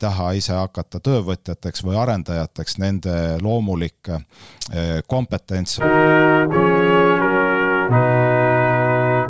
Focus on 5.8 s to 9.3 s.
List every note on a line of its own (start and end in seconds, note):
5.80 6.50 D#3
5.80 6.49 D#4
5.80 6.48 F#4
5.80 6.49 A#4
6.48 7.21 F3
6.48 7.90 C#4
6.48 7.18 G#4
6.48 7.20 C#5
7.18 7.88 F#3
7.18 9.27 F#4
7.18 7.90 A#4
7.88 9.28 B2
7.88 9.29 D#4
7.88 9.29 B4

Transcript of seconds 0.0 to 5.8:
taha ise hakata töövõtjateks või arendajateks, nende loomulik äh, kompetents